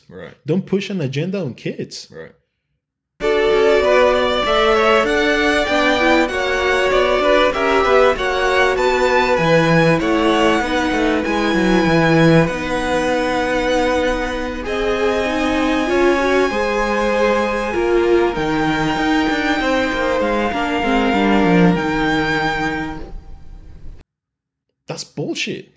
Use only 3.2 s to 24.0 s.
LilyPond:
<<
  \new Staff \with { instrumentName = "violin" } { \time 4/4 \tempo 4 = 97 d''2 e''4 fis''4 | g''4 fis''4 d''4 e''4 | fis''4 a''4 gis''4 fis''4~ | fis''4 gis''2 fis''4~ |
fis''2~ fis''8 gis''4.~ | gis''1~ | gis''8 g''2. f''8~ | f''2 g''2 | }
  \new Staff \with { instrumentName = "violin" } { \time 4/4 a'4 b'8 d''4 cis''8 d''4~ | d''4 cis''4. b'8 ais'8 b'8 | cis''4 b'2 cis''4 | b'1~ |
b'2~ b'8 dis''4.~ | dis''8 cis''4 c''2 ais'8~ | ais'2~ ais'8 c''4. | ais'1 | }
  \new Staff \with { instrumentName = "viola" } { \time 4/4 fis'2 a'2 | d'8 e'8 fis'2 g'4 | fis'2 e'2 | dis'4 e'2 dis'4~ |
dis'2~ dis'8 gis'4 dis'8~ | dis'8 f'8 fis'8 gis'2 f'8~ | f'8 dis'2.~ dis'8 | d'8 c'8 d'4 dis'2 | }
  \new Staff \with { instrumentName = "cello" } { \time 4/4 d'8 cis'8 b4 a4 d'4 | b4 ais4 b8 d'8 cis'8 b8 | ais4 b4 e4 a4 | b8 a8 gis8 fis8 e4 b4~ |
b2~ b8 c'4.~ | c'8 cis'4 gis2 ais8~ | ais8 dis4 dis'8 d'8 c'8 ais8 gis8 | ais8 gis8 g8 f8 dis2 | }
>>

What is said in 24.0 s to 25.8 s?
That's bullshit.